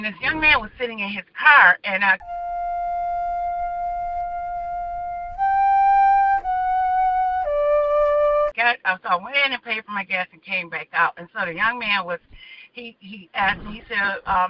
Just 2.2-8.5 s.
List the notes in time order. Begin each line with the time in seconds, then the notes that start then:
2.20 F5
5.35 G5
6.42 F#5
7.44 D5